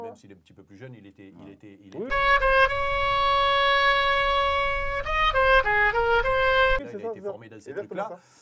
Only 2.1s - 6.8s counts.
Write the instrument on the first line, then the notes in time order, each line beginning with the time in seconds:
oboe
2.10 C#5
2.40 C5
2.68 C#5
5.05 D#5
5.33 C5
5.64 G#4
5.93 A#4
6.23 C5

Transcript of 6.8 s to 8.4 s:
là, c'est il ça, a été formé dans ces trucs-là.